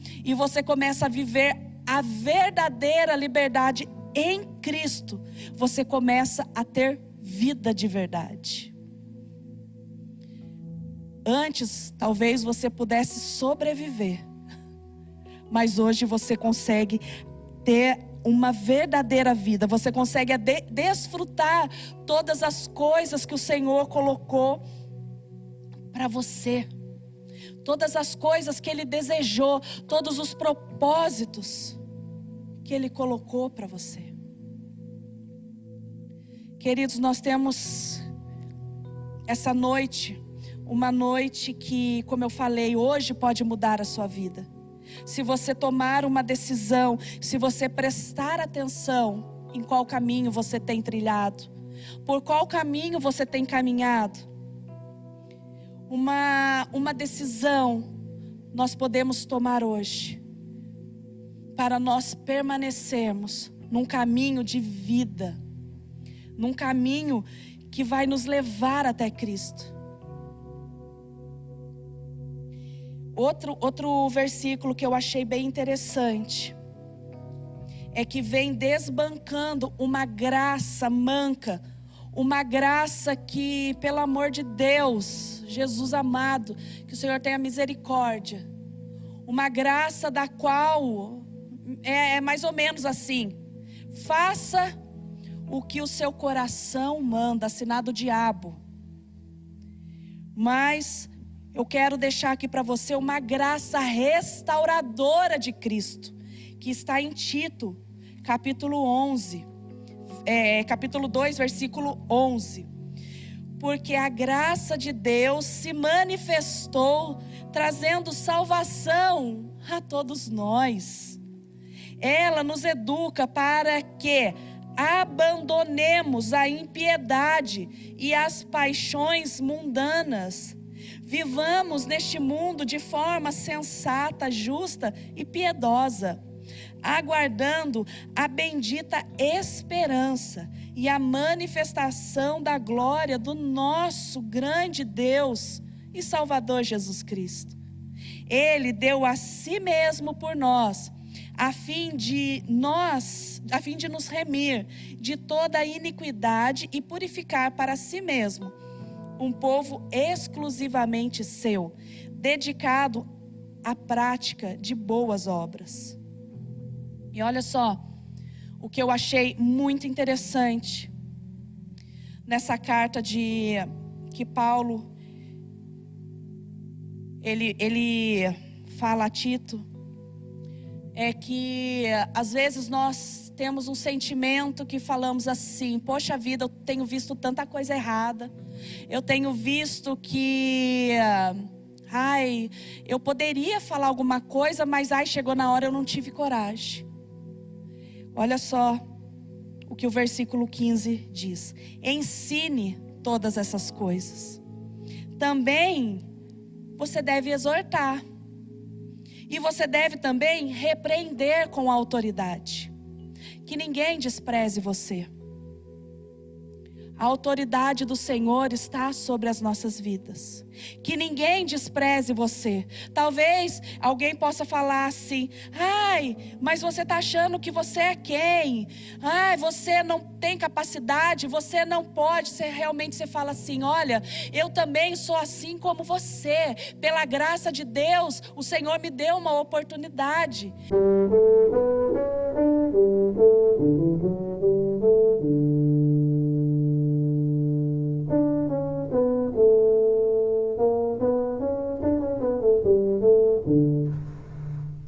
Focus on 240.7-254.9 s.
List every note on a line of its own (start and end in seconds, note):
240.70 241.10 G3
241.10 241.51 A3
241.52 241.93 B3
241.93 242.34 C#4
242.35 242.72 D4
242.72 243.13 G3
243.17 243.58 A3
243.58 243.77 D3
243.77 243.98 E3
244.01 244.40 F#3
244.40 244.80 G3
244.80 245.20 A3
245.20 248.07 D3
248.09 248.48 D4
248.48 248.89 C#4
248.91 249.32 B3
249.35 250.58 A3
250.58 250.99 A#3
251.00 251.39 B3
251.39 251.80 C#4
251.82 251.99 D4
251.99 252.20 C#4
252.20 252.41 B3
252.41 252.61 A3
252.64 253.00 G3
253.00 253.41 A3
253.46 253.87 D3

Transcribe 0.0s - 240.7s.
e você começa a viver a verdadeira liberdade em Cristo, você começa a ter vida de verdade. Antes, talvez você pudesse sobreviver. Mas hoje você consegue ter uma verdadeira vida, você consegue de desfrutar todas as coisas que o Senhor colocou para você, todas as coisas que Ele desejou, todos os propósitos que Ele colocou para você. Queridos, nós temos essa noite, uma noite que, como eu falei, hoje pode mudar a sua vida se você tomar uma decisão, se você prestar atenção em qual caminho você tem trilhado, por qual caminho você tem caminhado. Uma, uma decisão nós podemos tomar hoje, para nós permanecermos num caminho de vida, num caminho que vai nos levar até Cristo. Outro, outro versículo que eu achei bem interessante é que vem desbancando uma graça manca, uma graça que, pelo amor de Deus, Jesus amado, que o Senhor tenha misericórdia, uma graça da qual é, é mais ou menos assim: faça o que o seu coração manda, assinado diabo. Mas eu quero deixar aqui para você uma graça restauradora de Cristo, que está em Tito, capítulo 11, é, capítulo 2, versículo 11. Porque a graça de Deus se manifestou, trazendo salvação a todos nós. Ela nos educa para que abandonemos a impiedade e as paixões mundanas. Vivamos neste mundo de forma sensata, justa e piedosa, aguardando a bendita esperança e a manifestação da glória do nosso grande Deus e Salvador Jesus Cristo. Ele deu a si mesmo por nós a fim de nós, a fim de nos remir de toda a iniquidade e purificar para si mesmo um povo exclusivamente seu, dedicado à prática de boas obras. E olha só, o que eu achei muito interessante nessa carta de que Paulo ele, ele fala a Tito é que às vezes nós temos um sentimento que falamos assim: poxa vida, eu tenho visto tanta coisa errada, eu tenho visto que. Ai, eu poderia falar alguma coisa, mas ai, chegou na hora eu não tive coragem. Olha só o que o versículo 15 diz: ensine todas essas coisas. Também você deve exortar e você deve também repreender com autoridade. Que ninguém despreze você. A autoridade do Senhor está sobre as nossas vidas. Que ninguém despreze você. Talvez alguém possa falar assim: ai, mas você está achando que você é quem? Ai, você não tem capacidade, você não pode. Você realmente você fala assim: olha, eu também sou assim como você. Pela graça de Deus, o Senhor me deu uma oportunidade.